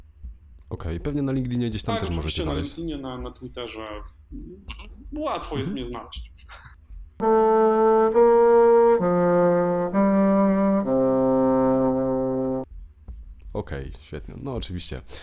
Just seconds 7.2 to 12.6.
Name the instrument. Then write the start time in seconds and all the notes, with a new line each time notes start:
bassoon
7.20 A3
8.13 A#3
8.99 F3
9.92 G3
10.83 C3